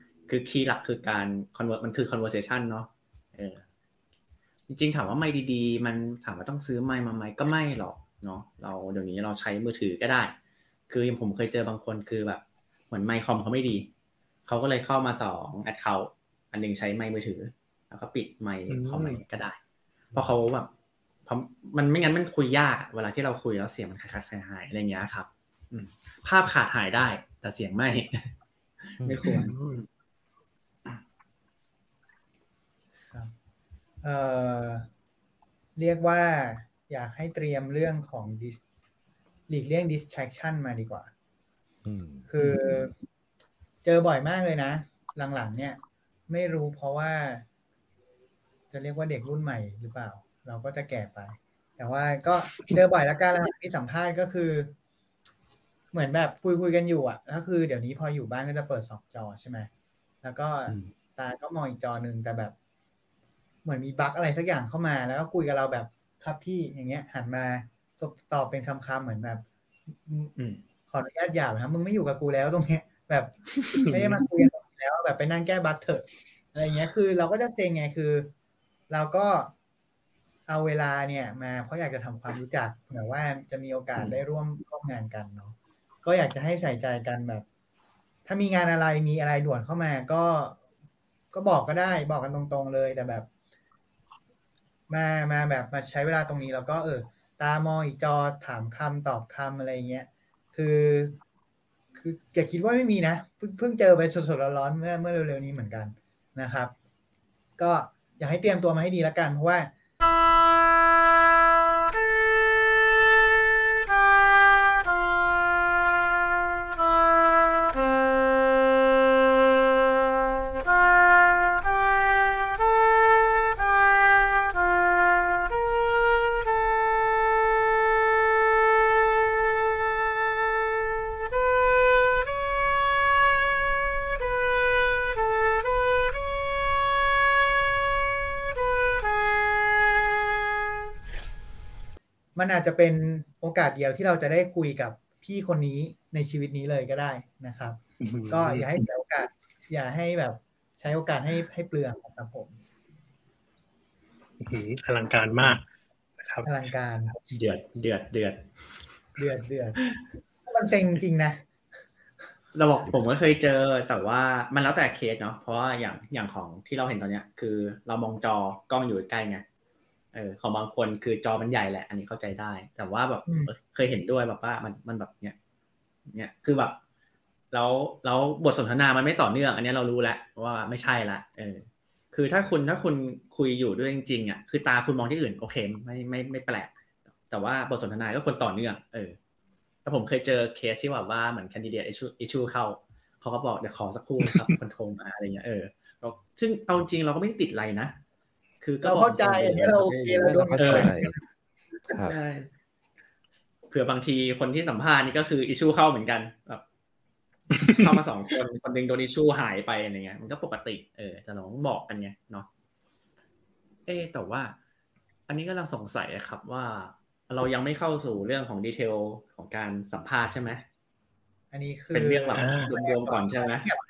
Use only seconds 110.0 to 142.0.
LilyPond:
\new Staff \with { instrumentName = "oboe" } { \time 4/4 \tempo 4 = 62 e'2 a'2 | g'4 f'2 e'4 | c'2. f'4 | g'4 a'4 g'4 f'4 |
ais'4 a'2.~ | a'2 b'4 cis''4~ | cis''4 b'4 a'8 b'8 cis''4~ | cis''4. b'8 gis'2 | }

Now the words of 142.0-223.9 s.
มันอาจจะเป็นโอกาสเดียวที่เราจะได้คุยกับพี่คนนี้ในชีวิตนี้เลยก็ได้นะครับก็อย่าให้ใช้โอกาสอย่าให้แบบใช้โอกาสให้ให้เปลืองครับผมอลังการมากนะครับอลังการเดือดเดือดเดือดเดือดเดือดมันเซ็งจริงนะเราบอกผมก็เคยเจอแต่ว่ามันแล้วแต่เคสเนาะเพราะว่าอย่างอย่างของที่เราเห็นตอนเนี้ย คือเรามองจอกล้องอยู่ใกล้ไงเออของบางคนคือจอมันใหญ่แหละ อันนี้เข้าใจได้ แต่ว่าแบบเคยเห็นด้วยแบบว่ามันมันแบบเนี้ยเนี่ยคือแบบแล้วแล้วบทสนทนามันไม่ต่อเนื่อง อันนี้เรารู้แล้วว่าไม่ใช่ละเออคือถ้าคุณถ้าคุณคุยอยู่ด้วยจริงๆอะคือตาคุณมองที่อื่น โอเคไม่ไม่ไม่แปลกแต่ว่าบทสนทนาก็ควรต่อเนื่องเออแล้วผมเคยเจอเคสที่แบบว่าเหมือนคนดิเดตอิชูอิชูเข้าเขาก็บอกเดี๋ยวขอสักครู่ครับคอนโทรมาอะไรเงี้ยเออซึ่งเอาจริงเราก็ไม่ติดอะไรนะคือเราเข้าใจอันนี้เราโอเคเราเข้าใจใช่เผื่อบางทีคนที่สัมภาษณ์นี่ก็คืออิชูเข้าเหมือนกันแบบเข้ามาสองคนคนหนึ่งโดนอิชูหายไปอะไรเงี้ยมันก็ปกติเออจะลองบอกกันไงเนาะเอ๊แต่ว่าอันนี้ก็ลังสงสัยครับว่าเรายังไม่เข้าสู่เรื่องของดีเทลของการสัมภาษณ์ใช่ไหมอันนี้คือเป็นเรื่องแบบรวมๆก่อนใช่ไหม